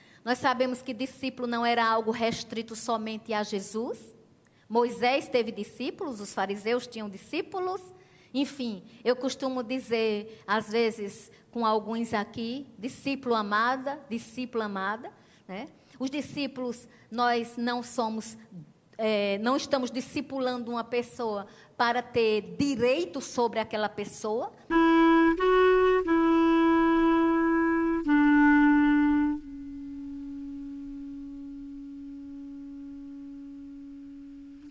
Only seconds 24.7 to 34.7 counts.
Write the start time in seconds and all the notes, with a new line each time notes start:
24.70 E4
25.37 F#4
26.05 E4
28.05 D4
29.38 C#4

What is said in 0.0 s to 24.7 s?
Nós sabemos que discípulo não era algo restrito somente a Jesus. Moisés teve discípulos, os fariseus tinham discípulos. Enfim, eu costumo dizer, às vezes, com alguns aqui, discípulo amada, discípula amada. Né? Os discípulos, nós não somos, é, não estamos discipulando uma pessoa para ter direito sobre aquela pessoa,